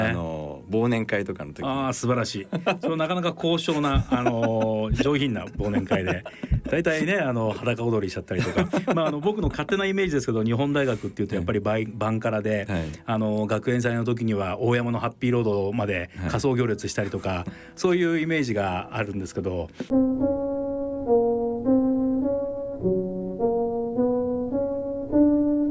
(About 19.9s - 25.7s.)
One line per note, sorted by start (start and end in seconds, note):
19.90 20.19 C4
20.19 21.06 C#4
21.06 21.64 A#3
21.65 22.22 C4
22.22 22.80 C#4
22.83 23.39 F#3
23.39 23.96 A#3
23.96 24.51 B3
24.51 25.08 C#4
25.12 25.70 D4